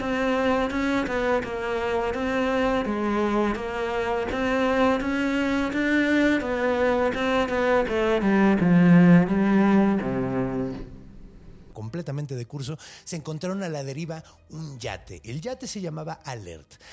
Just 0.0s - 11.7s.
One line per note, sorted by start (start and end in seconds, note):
0.00 0.70 C4
0.70 1.06 C#4
1.06 1.42 B3
1.43 2.14 A#3
2.14 2.85 C4
2.85 3.55 G#3
3.55 4.27 A#3
4.31 5.00 C4
5.00 5.72 C#4
5.72 6.41 D4
6.41 7.12 B3
7.14 7.49 C4
7.49 7.84 B3
7.88 8.21 A3
8.21 8.57 G3
8.59 9.27 F3
9.27 9.98 G3
10.01 10.72 C3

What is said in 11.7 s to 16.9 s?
completamente de curso. Se encontraron a la deriva un yate. El yate se llamaba Alert.